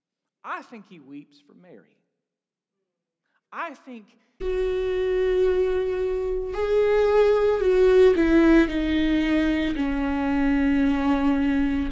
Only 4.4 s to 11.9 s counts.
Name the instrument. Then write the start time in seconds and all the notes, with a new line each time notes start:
viola
4.40 F#4
6.53 G#4
7.60 F#4
8.15 E4
8.68 D#4
9.75 C#4